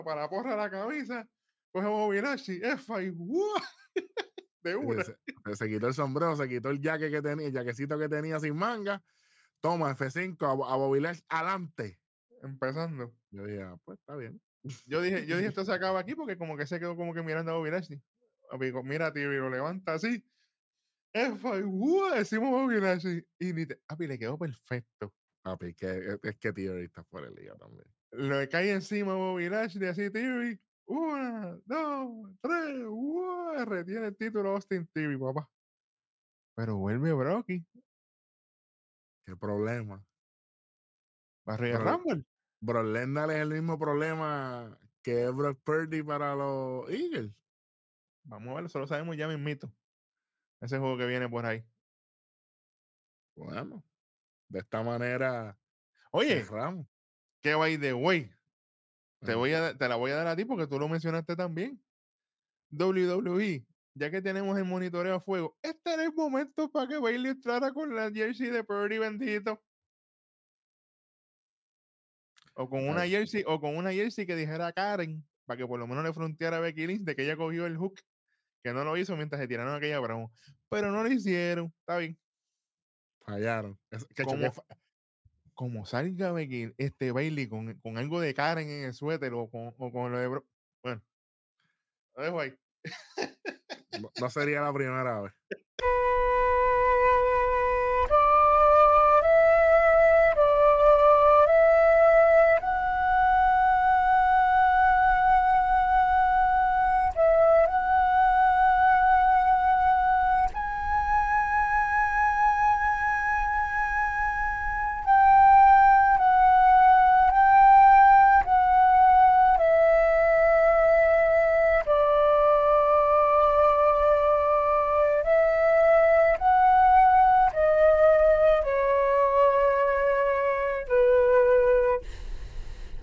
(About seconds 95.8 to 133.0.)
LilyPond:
\new Staff \with { instrumentName = "flute" } { \time 4/4 \tempo 4 = 53 b'2 d''4 e''4 | d''4 e''4 fis''2~ | fis''2 e''8 fis''4.~ | fis''4 gis''2.~ |
gis''4 g''4 fis''4 g''4 | fis''4 e''2 d''4~ | d''2 e''4 fis''4 | dis''4 cis''2 b'4 | }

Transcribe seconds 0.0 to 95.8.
para porra la camisa, coge Lashley, Efa y ¡fua! de una. se- se quitó el sombrero, se quitó el jaque que tenía, el jaquecito que tenía sin manga. Toma, F5 a, a adelante. Empezando. Yo dije, ah, pues está bien. Yo dije, yo dije, esto se acaba aquí porque como que se quedó como que mirando a co- Mira, tío, y lo levanta así. Efa y ¡fua! Decimos Bobby Lashley. Y ni te, papi, le quedó perfecto. Papi, que, es que tío está fuera de liga también. le cae encima a Bobby Lashley así TV. Una, dos, tres, ¡ua! retiene el título Austin TV, papá. Pero vuelve Brocky. Qué problema. Pero- Rumble. Brock Lesnar es el mismo problema que Brock Purdy para los Eagles. Vamos a ver, solo sabemos ya mismito. Ese juego que viene por ahí. Bueno, de esta manera Oye, cerramos. que by the way, te, voy a, te la voy a dar a ti porque tú lo mencionaste también. WWE, ya que tenemos el monitoreo a fuego, este era el momento para que Bailey entrara con la jersey de Purdy bendito. O con una jersey, o con una jersey que dijera Karen, para que por lo menos le fronteara a Becky Lynch de que ella cogió el hook, que no lo hizo mientras se tiraron aquella broma. Pero no lo hicieron, está bien. Fallaron. Es- que ¿Cómo? Como salga Becky, este Bailey con, con algo de Karen en el suéter o con, o con lo de bro- Bueno, lo dejo ahí. no, no sería la primera vez.